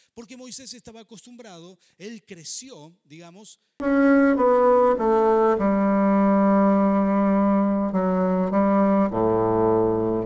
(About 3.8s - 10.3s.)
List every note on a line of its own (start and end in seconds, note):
3.80 4.36 C#4
4.36 4.95 B3
4.98 5.57 A3
5.58 7.92 G3
7.92 8.51 F#3
8.51 9.09 G3
9.10 10.25 A2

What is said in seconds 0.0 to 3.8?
porque Moisés estaba acostumbrado, él creció, digamos,